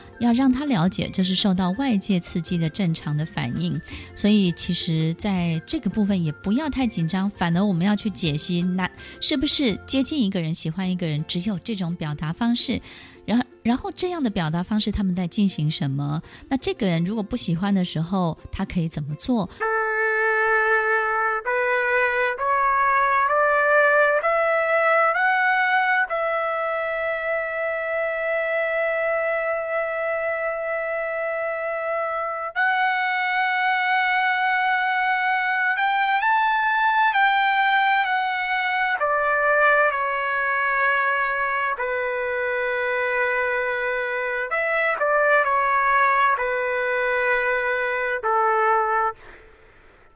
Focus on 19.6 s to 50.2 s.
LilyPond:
\new Staff \with { instrumentName = "trumpet" } { \time 4/4 \tempo 4 = 65 a'2 b'4 cis''4 | d''4 e''4 fis''4 e''4~ | e''1~ | e''2 fis''2~ |
fis''4. g''8 a''4 g''4 | fis''4 d''4 cis''2 | b'2. e''8 d''8 | cis''4 b'2 a'4 | }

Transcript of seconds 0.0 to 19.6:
要让他了解这是受到外界刺激的正常的反应。所以其实在这个部分也不要太紧张，反而我们要去解析，那是不是接近一个人、喜欢一个人只有这种表达方式？然后，然后这样的表达方式他们在进行什么？那这个人如果不喜欢的时候，他可以怎么做？